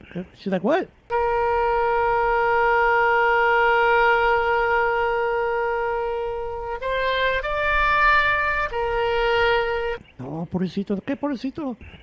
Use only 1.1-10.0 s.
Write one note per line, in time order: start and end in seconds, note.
1.10 6.78 A#4
6.80 7.42 C5
7.42 8.69 D5
8.71 9.97 A#4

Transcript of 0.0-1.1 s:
She's like, "What?